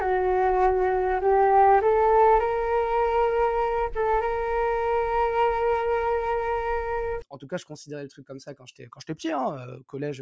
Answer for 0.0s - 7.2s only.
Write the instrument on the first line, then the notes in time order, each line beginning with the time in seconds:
flute
0.00 F#4
1.20 G4
1.81 A4
2.39 A#4
3.95 A4
4.20 A#4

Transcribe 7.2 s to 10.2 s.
En tout cas, je considérais le truc comme ça quand j'étais petit, hein, euh, collège,